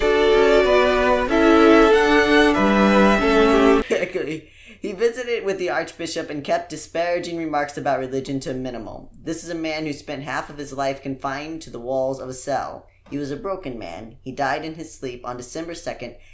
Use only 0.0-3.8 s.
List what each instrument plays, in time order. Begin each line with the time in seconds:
0.00 cello D4, viola F#4, violin A4 D5
0.33 cello C#4
0.64 cello B3, violin B4
1.27 cello C#4, viola E4, violin A4 E5
1.90 viola D4, cello D4, violin F#5
2.53 cello G3, violin B4 E5
3.18 cello A3, viola C#4, violin A4
3.51 violin G4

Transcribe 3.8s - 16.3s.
Exactly. He visited with the Archbishop and kept disparaging remarks about religion to a minimum. This is a man who spent half of his life confined to the walls of a cell. He was a broken man. He died in his sleep on December 2nd,